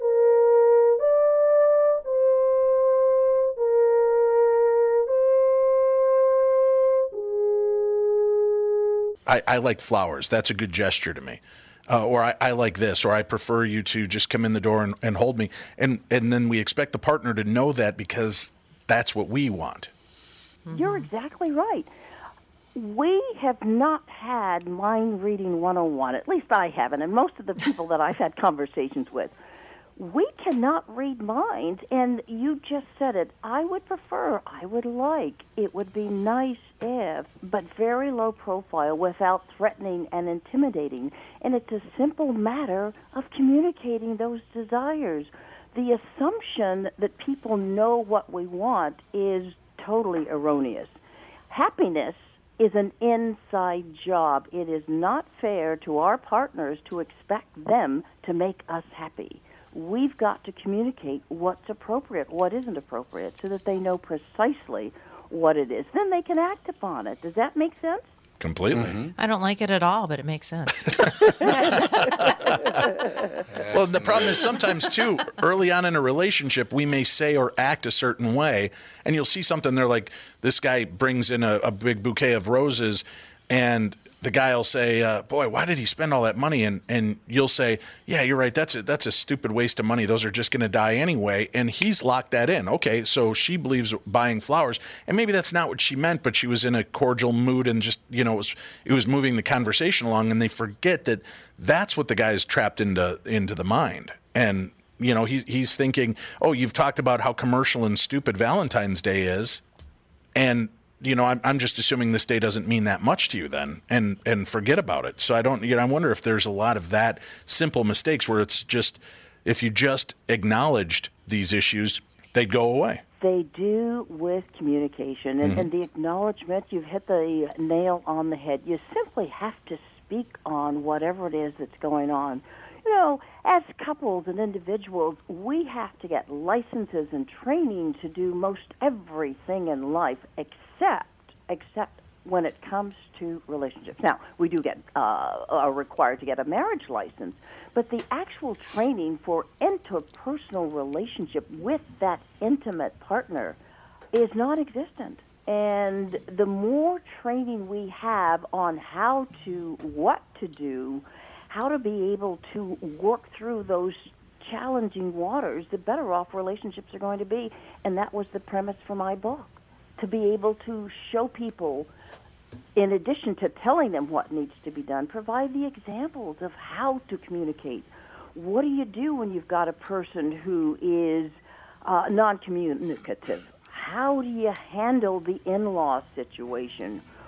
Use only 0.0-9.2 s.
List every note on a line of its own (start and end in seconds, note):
0.00 0.99 A#4
0.99 2.01 D5
2.04 3.56 C5
3.56 5.07 A#4
5.07 7.10 C5
7.12 9.15 G#4